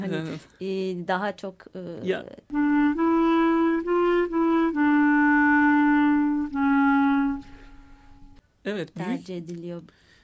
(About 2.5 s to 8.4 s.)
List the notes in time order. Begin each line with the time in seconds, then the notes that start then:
2.50 D4
2.94 E4
3.83 F4
4.28 E4
4.72 D4
6.50 C#4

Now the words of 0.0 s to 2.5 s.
Hani, Evet. e, daha çok e, Ya,